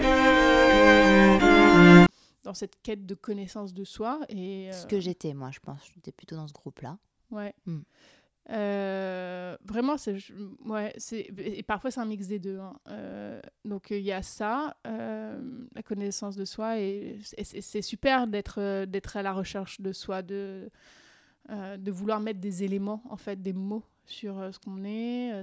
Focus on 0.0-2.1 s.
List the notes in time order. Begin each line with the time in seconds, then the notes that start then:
0.00 C4 D#4 C5 G5
0.34 A#3
0.72 G#3
1.03 G3
1.39 G#3 D4 F4 F5
1.73 F3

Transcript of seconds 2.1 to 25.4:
dans cette quête de connaissance de soi. Et, ce que j'étais moi je pense j'étais plutôt dans ce groupe là Ouais. Mm. Euh, vraiment, c'est, ouais, c'est, et parfois c'est un mix des deux. hein. Euh, donc il y a ça, euh, la connaissance de soi, et, et c'est, super d'être, d'être à la recherche de soi, de, de vouloir mettre des éléments, en fait, des mots sur ce qu'on est.